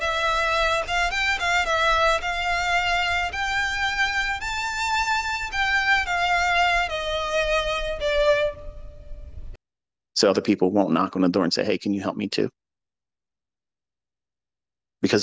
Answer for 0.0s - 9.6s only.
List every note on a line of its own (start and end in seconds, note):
0.00 0.83 E5
0.87 1.11 F5
1.11 1.38 G5
1.39 1.65 F5
1.65 2.20 E5
2.21 3.31 F5
3.32 4.40 G5
4.40 5.50 A5
5.52 6.06 G5
6.06 6.88 F5
6.89 7.99 D#5
8.00 8.55 D5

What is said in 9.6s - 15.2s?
So other people won't knock on the door and say, hey, can you help me too? Because